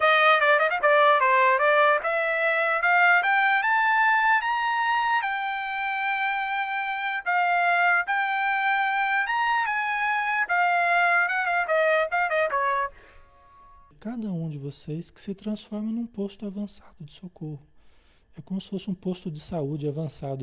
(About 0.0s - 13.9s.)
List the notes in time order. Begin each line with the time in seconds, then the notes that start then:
0.00 D#5
0.40 D5
0.59 D#5
0.70 F5
0.81 D5
1.20 C5
1.59 D5
2.03 E5
2.82 F5
3.22 G5
3.62 A5
4.41 A#5
5.21 G5
7.25 F5
8.06 G5
9.26 A#5
9.66 G#5
10.48 F5
11.28 F#5
11.46 F5
11.67 D#5
12.11 F5
12.29 D#5
12.50 C#5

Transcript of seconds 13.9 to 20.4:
cada um de vocês que se transforma num posto avançado de socorro. É como se fosse um posto de saúde avançado